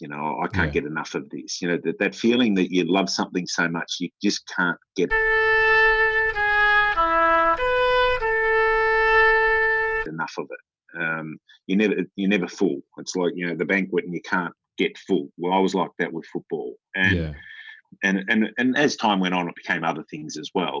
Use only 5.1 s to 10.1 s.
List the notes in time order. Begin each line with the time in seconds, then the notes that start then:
5.10 A4
6.33 G#4
6.95 E4
7.58 B4
8.20 A4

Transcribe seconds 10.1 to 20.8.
enough of it. Um, you never you're never full. It's like you know the banquet and you can't get full. Well, I was like that with football, and yeah. and and and as time went on, it became other things as well.